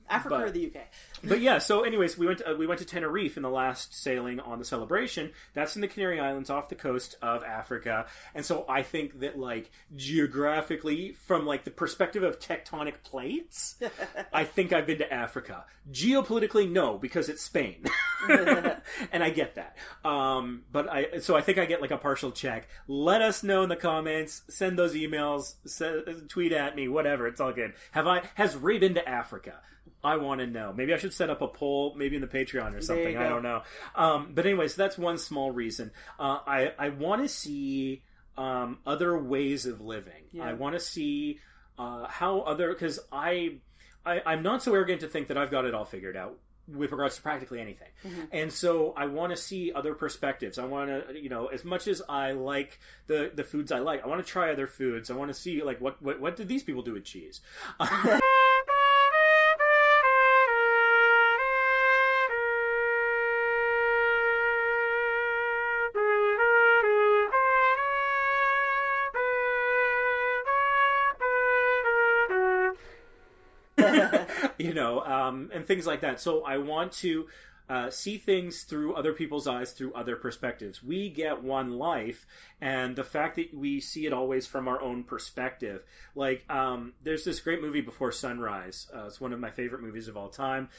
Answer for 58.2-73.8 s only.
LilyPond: \new Staff \with { instrumentName = "trumpet" } { \time 4/4 \tempo 4 = 132 c''4 cis''4 dis''4 d''4 | c''4 ais'2 c''4~ | c''4 ais'2.~ | ais'1~ |
ais'4 gis'4 ais'4 gis'4 | c''4 cis''2. | b'2. cis''4~ | cis''8 b'4. ais'4 fis'4 | }